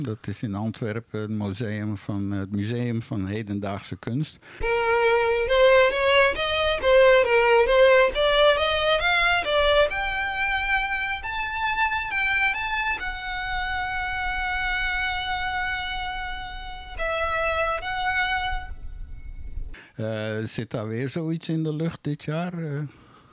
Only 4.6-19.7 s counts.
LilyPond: \new Staff \with { instrumentName = "violin" } { \time 4/4 \tempo 4 = 136 ais'2 c''4 cis''4 | dis''4 c''4 ais'4 c''4 | d''4 dis''4 f''4 d''4 | g''2. a''4~ |
a''4 g''4 a''4 fis''4~ | fis''1~ | fis''1 | e''2 fis''2 | }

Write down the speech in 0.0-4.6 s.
Dat is in Antwerpen het museum van, het museum van hedendaagse kunst.